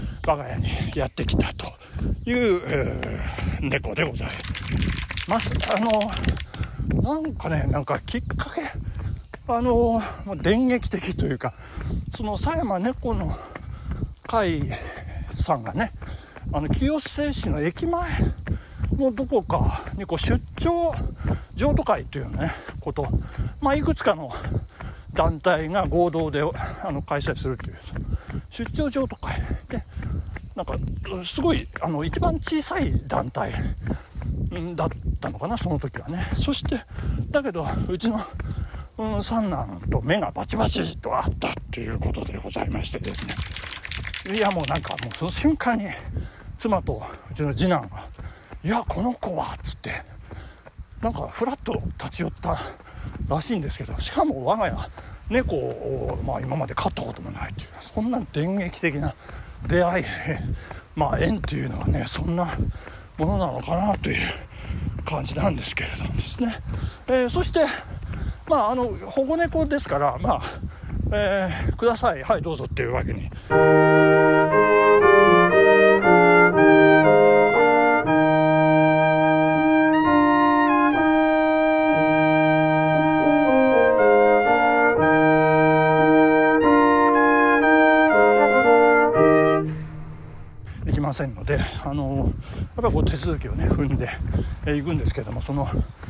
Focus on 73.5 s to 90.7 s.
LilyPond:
<<
  \new Staff \with { instrumentName = "trumpet" } { \time 4/4 \tempo 4 = 119 ais'2 c''4 d''4 | dis''4 f''4 g''4 f''4~ | f''4 g''2.~ | g''8. ais''4. gis''8 g''4~ g''16~ |
g''1~ | g''8. f''2 g''4~ g''16~ | g''2 ais''4 gis''4 | g''4 f''2 dis''4 | }
  \new Staff \with { instrumentName = "horn" } { \time 4/4 g'2 gis'2 | ais'4 gis'4 g'4 c''4 | ais'1~ | ais'1~ |
ais'2.~ ais'8. c''16~ | c''4.~ c''16 ais'2~ ais'16~ | ais'1~ | ais'4 c''4 ais'2 | }
  \new Staff \with { instrumentName = "trombone" } { \time 4/4 dis'2. f'4 | dis'4 d'4 dis'2 | d'4 dis'2.~ | dis'4 f'4.~ f'16 dis'4~ dis'16~ |
dis'1~ | dis'4.~ dis'16 d'4 dis'4~ dis'16~ | dis'2 f'2 | dis'4. d'16 c'16 d'4 g'4 | }
  \new Staff \with { instrumentName = "tuba" } { \time 4/4 dis2 gis4 g8 f8 | g4 f4 dis4 gis4 | ais4 dis2. | dis'4 d'4.~ d'16 dis'4~ dis'16~ |
dis'8. dis2 dis'8 d'8 c'16~ | c'16 ais8 gis4 ais4 dis4~ dis16~ | dis8. dis'4~ dis'16 d'2 | dis'4 gis4 ais4 dis4 | }
>>